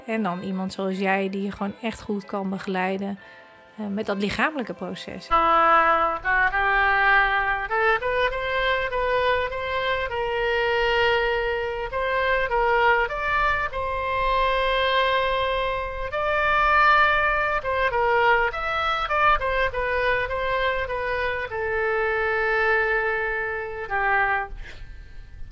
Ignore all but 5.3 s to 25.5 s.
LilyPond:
\new Staff \with { instrumentName = "oboe" } { \time 4/4 \tempo 4 = 100 e'4. fis'8 g'2 | a'8 b'8 c''4 b'4 c''4 | ais'2. c''4 | ais'4 d''4 c''2~ |
c''2 d''2~ | d''8 c''8 ais'4 e''4 d''8 c''8 | b'4 c''4 b'4 a'4~ | a'2. g'4 | }